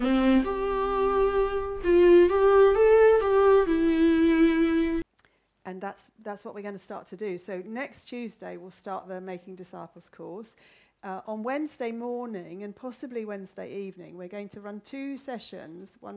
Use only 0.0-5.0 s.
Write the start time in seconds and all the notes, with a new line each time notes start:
0.00 C4
0.44 G4
1.84 F4
2.29 G4
2.75 A4
3.20 G4
3.66 E4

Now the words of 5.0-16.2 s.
and that's, that's what we're going to start to do. So next Tuesday, we'll start the Making Disciples course. Uh, on Wednesday morning and possibly Wednesday evening, we're going to run two sessions, one